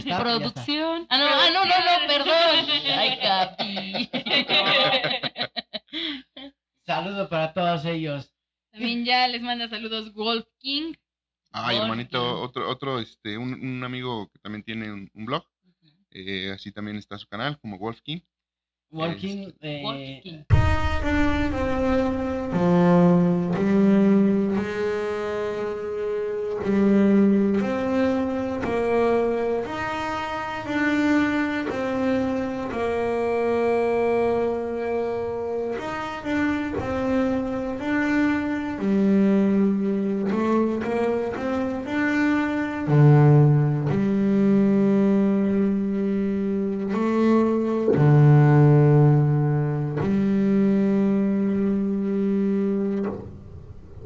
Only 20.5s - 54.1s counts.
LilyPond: \new Staff \with { instrumentName = "double bass" } { \time 4/4 \tempo 4 = 59 dis'8 d'8 c'4 f4 g4 | gis2 g4 c'4 | ais4 dis'4 d'4 c'4 | ais2. dis'8 d'8 |
c'4 d'4 g4. a8 | ais8 c'8 d'4 d4 g4~ | g2 a4 d4~ | d4 g2. | }